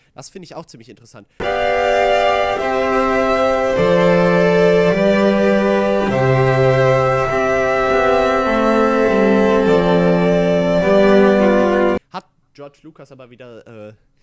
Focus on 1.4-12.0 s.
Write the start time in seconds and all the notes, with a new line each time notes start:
1.40 B3 G4 D5 F5
2.57 C4 C5 E5
3.76 F3 A4 D5
4.90 G3 G4 B4
6.09 C3 C5 E5
7.30 C4 G4
7.90 B3
8.45 A3 A4
9.07 G3
9.65 F3 D5
10.81 G3 B3 G4
11.39 F4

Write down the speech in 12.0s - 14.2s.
Hat George Lucas aber wieder äh,